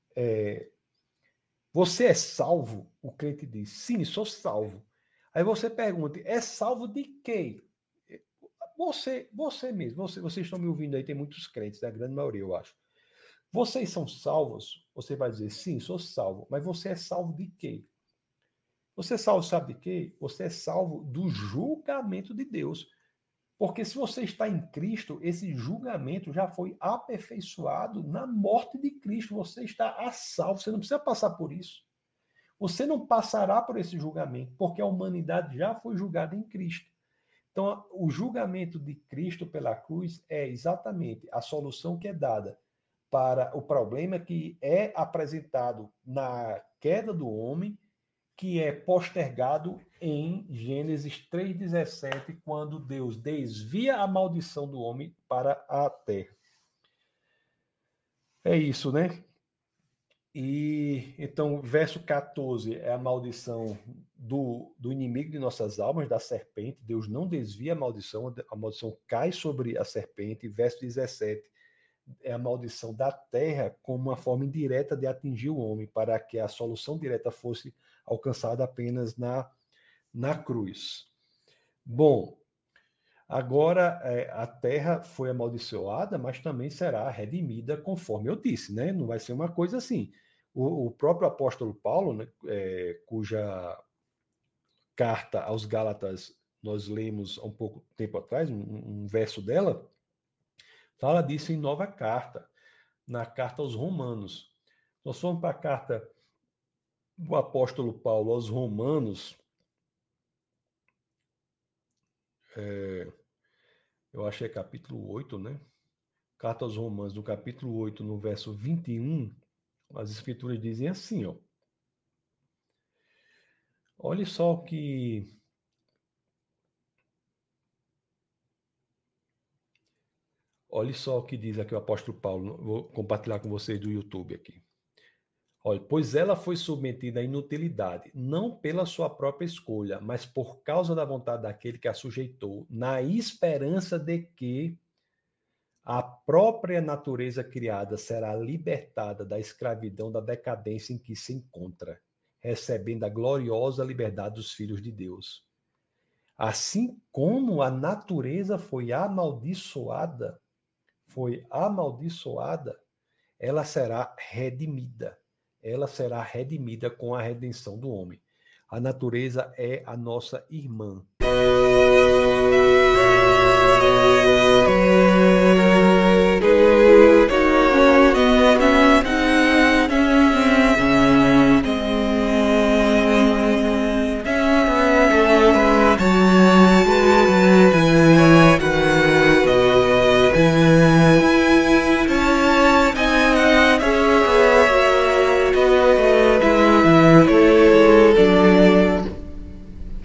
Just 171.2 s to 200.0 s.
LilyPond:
<<
  \new Staff \with { instrumentName = "violin" } { \time 4/4 \tempo 4 = 69 dis''4. e''4. dis''4 | cis''2 b'4 cis''4 | dis''8 e''8 fis''4 e''2 | dis''2. e''4~ |
e''4 a''2 gis''4 | fis''4 dis''4 gis''2 | a''4 gis''8 fis''8 e''2 | dis''4 e''4 cis''4 d''4 | }
  \new Staff \with { instrumentName = "violin" } { \time 4/4 b'2 cis''4. b'8~ | b'4 ais'4 gis'4 fis'4~ | fis'4 gis'2.~ | gis'1 |
a'8 b'8 cis''4 b'4. cis''8 | b'1 | cis''4 dis''4 cis''2 | b'2 a'2 | }
  \new Staff \with { instrumentName = "viola" } { \time 4/4 fis'1~ | fis'2 dis'8 e'8 dis'8 cis'8 | b8 cis'8 dis'4 cis'8 c'8 cis'4 | c'2. cis'4~ |
cis'4 fis'2 e'4 | fis'2 e'2~ | e'4 dis'4 gis'4 fis'4~ | fis'4 e'2 d'4 | }
  \new Staff \with { instrumentName = "cello" } { \time 4/4 b,2 ais,4 b,4 | fis2 gis4 ais4 | b4 c'4 cis'4 cis4 | gis2. cis'8 b8 |
a8 gis8 fis4 gis8 fis8 e4 | dis4 b,4 e4 e'4 | cis'4 c'4 cis'8 b8 ais4 | b8 a8 gis8 e8 a8 gis8 fis4 | }
>>